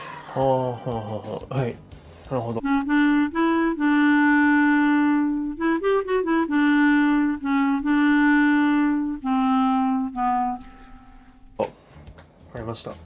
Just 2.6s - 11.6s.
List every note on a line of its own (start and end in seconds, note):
2.60 2.83 C#4
2.85 3.30 D4
3.31 3.76 E4
3.76 5.56 D4
5.56 5.79 E4
5.80 6.03 G4
6.04 6.23 F#4
6.23 6.46 E4
6.47 7.38 D4
7.40 7.82 C#4
7.82 9.18 D4
9.22 10.12 C4
10.12 10.58 B3